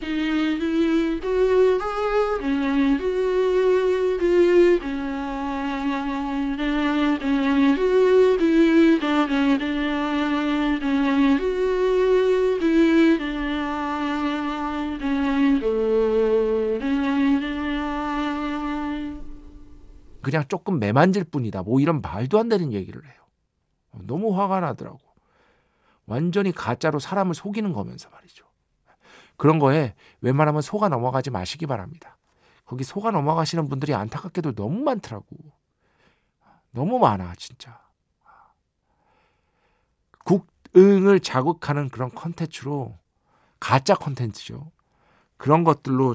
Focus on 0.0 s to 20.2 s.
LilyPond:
\new Staff \with { instrumentName = "viola" } { \time 4/4 \tempo 4 = 100 dis'4 e'4 fis'4 gis'4 | cis'4 fis'2 f'4 | cis'2. d'4 | cis'4 fis'4 e'4 d'8 cis'8 |
d'2 cis'4 fis'4~ | fis'4 e'4 d'2~ | d'4 cis'4 a2 | cis'4 d'2. | }